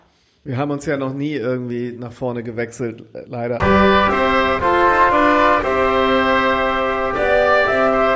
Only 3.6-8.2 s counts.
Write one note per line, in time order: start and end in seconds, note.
3.60 4.10 G3
3.60 4.59 G4
3.60 4.11 B4
3.60 4.09 D5
4.09 4.61 C4
4.09 4.62 C5
4.09 4.59 E5
4.60 5.61 F4
4.60 4.87 F4
4.60 5.12 A4
4.60 5.11 C5
4.87 5.10 D#4
5.10 5.61 D4
5.10 5.63 B4
5.10 5.61 D5
5.62 7.14 C4
5.62 8.16 G4
5.62 7.14 C5
5.62 7.15 E5
7.14 7.67 B3
7.14 7.90 D5
7.14 7.66 D5
7.66 8.16 C4
7.66 8.16 E5
7.92 8.16 C5